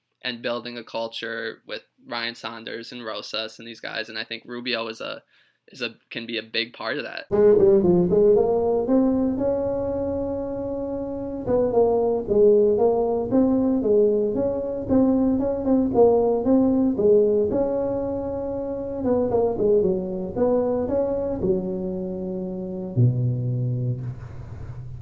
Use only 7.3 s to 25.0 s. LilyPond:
\new Staff \with { instrumentName = "tuba" } { \time 4/4 \tempo 4 = 115 gis8 g8 f8 gis8 ais4 c'4 | cis'1 | b8 ais4 gis4 ais4 c'8~ | c'8 gis4 cis'4 c'4 cis'8 |
c'8 ais4 c'4 gis4 cis'8~ | cis'2~ cis'8 b8 ais8 gis8 | fis4 b4 cis'4 fis4~ | fis2 b,2 | }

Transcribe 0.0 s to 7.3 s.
and building a culture with Ryan Saunders and Rosas and these guys. And I think Rubio is a is a can be a big part of that.